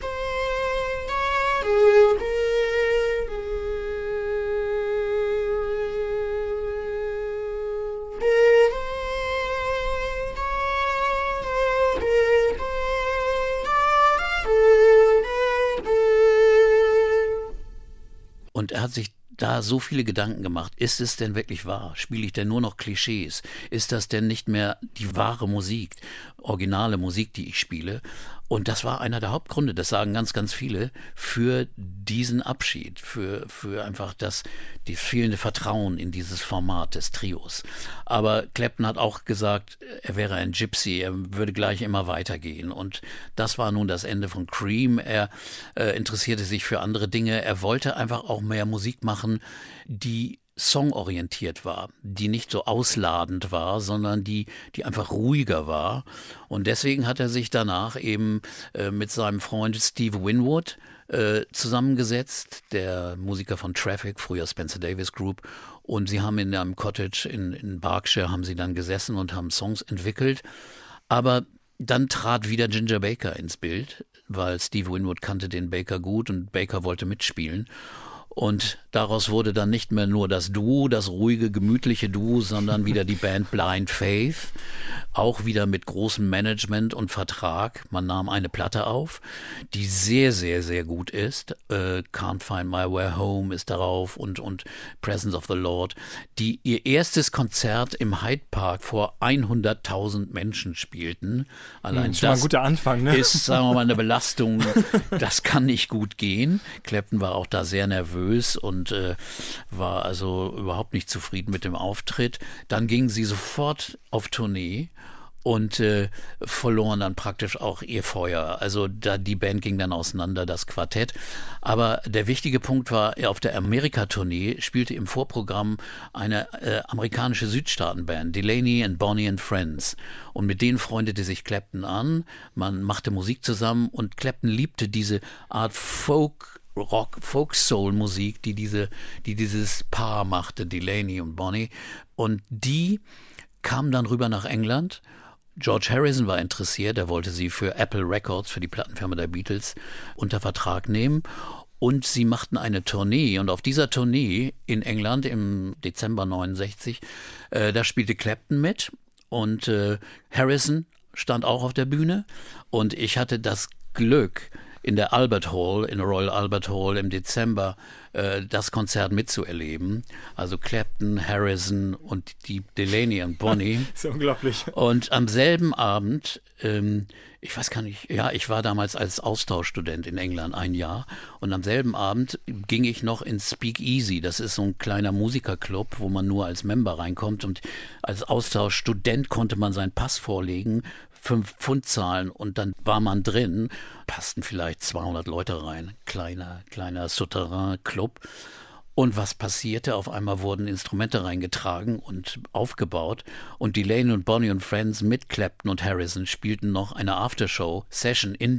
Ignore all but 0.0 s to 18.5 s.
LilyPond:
\new Staff \with { instrumentName = "viola" } { \time 4/4 \tempo 4 = 110 c''2 cis''4 gis'4 | ais'2 gis'2~ | gis'1~ | gis'2. ais'4 |
c''2. cis''4~ | cis''4 c''4 ais'4 c''4~ | c''4 d''4 f''8 a'4. | b'4 a'2. | }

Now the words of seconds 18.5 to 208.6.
Und er hat sich da so viele Gedanken gemacht. Ist es denn wirklich wahr? Spiele ich denn nur noch Klischees? Ist das denn nicht mehr die wahre Musik, originale Musik, die ich spiele? Und das war einer der Hauptgründe, das sagen ganz, ganz viele, für diesen Abschied, für, für einfach das, die fehlende Vertrauen in dieses Format des Trios. Aber Clapton hat auch gesagt, er wäre ein Gypsy, er würde gleich immer weitergehen. Und das war nun das Ende von Cream. Er äh, interessierte sich für andere Dinge. Er wollte einfach auch mehr Musik machen, die songorientiert war, die nicht so ausladend war, sondern die, die einfach ruhiger war. Und deswegen hat er sich danach eben äh, mit seinem Freund Steve Winwood äh, zusammengesetzt, der Musiker von Traffic, früher Spencer Davis Group. Und sie haben in einem Cottage in, in Berkshire haben sie dann gesessen und haben Songs entwickelt. Aber dann trat wieder Ginger Baker ins Bild, weil Steve Winwood kannte den Baker gut und Baker wollte mitspielen. Und daraus wurde dann nicht mehr nur das Duo, das ruhige, gemütliche Duo, sondern wieder die Band Blind Faith. Auch wieder mit großem Management und Vertrag. Man nahm eine Platte auf, die sehr, sehr, sehr gut ist. Äh, Can't Find My Way Home ist darauf und, und Presence of the Lord, die ihr erstes Konzert im Hyde Park vor 100.000 Menschen spielten. Allein Hm, guter Anfang, ne? ist, sagen wir mal, eine Belastung. Das kann nicht gut gehen. Clapton war auch da sehr nervös und äh, war also überhaupt nicht zufrieden mit dem Auftritt. Dann gingen sie sofort auf Tournee und äh, verloren dann praktisch auch ihr Feuer. Also da die Band ging dann auseinander, das Quartett. Aber der wichtige Punkt war, auf der Amerika-Tournee spielte im Vorprogramm eine äh, amerikanische Südstaatenband, Delaney and Bonnie and Friends. Und mit denen freundete sich Clapton an. Man machte Musik zusammen und Clapton liebte diese Art Folk Rock, Folk Soul Musik, die diese, die dieses Paar machte, Delaney und Bonnie. Und die kamen dann rüber nach England. George Harrison war interessiert, er wollte sie für Apple Records, für die Plattenfirma der Beatles, unter Vertrag nehmen. Und sie machten eine Tournee und auf dieser Tournee in England im Dezember 69, äh, da spielte Clapton mit und äh, Harrison stand auch auf der Bühne und ich hatte das Glück, in der Albert Hall, in der Royal Albert Hall im Dezember äh, das Konzert mitzuerleben. Also Clapton, Harrison und die Delaney und Bonnie. Das ist unglaublich. Und am selben Abend, ähm, ich weiß gar nicht, ja, ich war damals als Austauschstudent in England ein Jahr und am selben Abend ging ich noch ins Speak Easy. Das ist so ein kleiner Musikerclub, wo man nur als Member reinkommt und als Austauschstudent konnte man seinen Pass vorlegen, fünf Pfund zahlen und dann war man drin, passten vielleicht 200 Leute rein, kleiner, kleiner Souterrain-Club. Und was passierte? Auf einmal wurden Instrumente reingetragen und aufgebaut und Delaney und Bonnie und Friends mit Clapton und Harrison spielten noch eine Aftershow-Session in